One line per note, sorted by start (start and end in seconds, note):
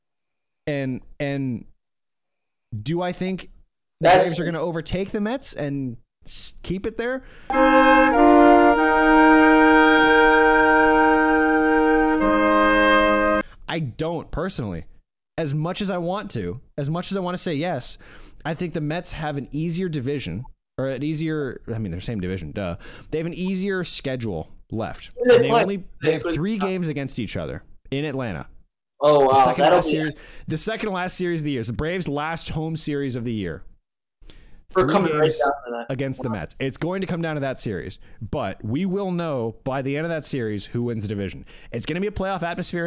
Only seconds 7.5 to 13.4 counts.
7.50 8.14 C4
7.50 8.14 D#4
7.50 8.11 C5
7.50 8.12 G#5
8.11 8.76 D4
8.11 8.73 F4
8.11 12.17 A#4
8.11 8.75 F5
8.73 13.41 D#4
8.73 10.01 D#4
8.73 12.18 G5
10.02 12.20 D#3
12.18 13.41 G#3
12.18 13.41 C5
12.18 13.41 D#5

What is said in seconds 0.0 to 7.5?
And and do I think the That's, Braves are going to overtake the Mets and keep it there?